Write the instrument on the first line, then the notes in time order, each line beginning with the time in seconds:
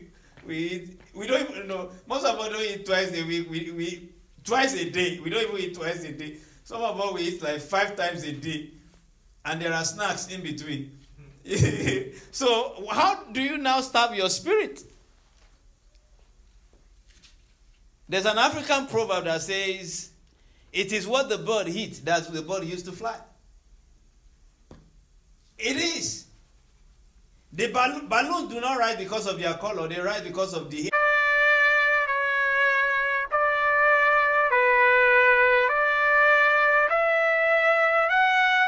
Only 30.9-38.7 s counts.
trumpet
30.92 D5
32.07 C#5
33.31 D5
34.50 B4
35.68 D5
36.89 E5
38.09 F#5